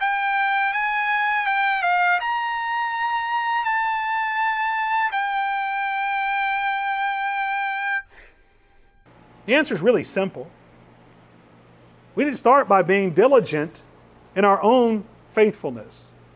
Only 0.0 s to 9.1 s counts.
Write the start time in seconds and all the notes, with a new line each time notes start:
0.00 G5
0.73 G#5
1.46 G5
1.82 F5
2.20 A#5
3.64 A5
5.11 G5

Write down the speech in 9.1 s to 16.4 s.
The answer is really simple. We need to start by being diligent in our own faithfulness,